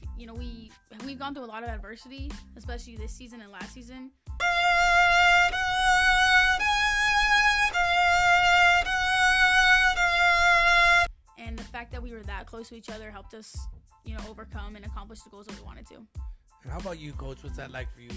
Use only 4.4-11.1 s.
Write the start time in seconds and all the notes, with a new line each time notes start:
4.40 F5
5.52 F#5
6.59 G#5
7.73 F5
8.84 F#5
9.96 F5